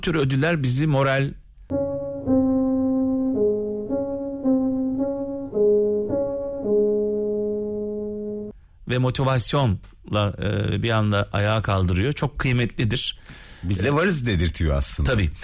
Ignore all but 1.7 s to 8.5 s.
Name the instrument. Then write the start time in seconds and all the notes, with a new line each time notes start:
tuba
1.70 C#4
2.26 C4
3.34 G#3
3.89 C#4
4.43 C4
4.97 C#4
5.53 G#3
6.09 C#4
6.63 G#3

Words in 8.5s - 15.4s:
ve motivasyonla e, bir anda ayağa kaldırıyor. Çok kıymetlidir. Biz de varız dedirtiyor aslında. Tabii.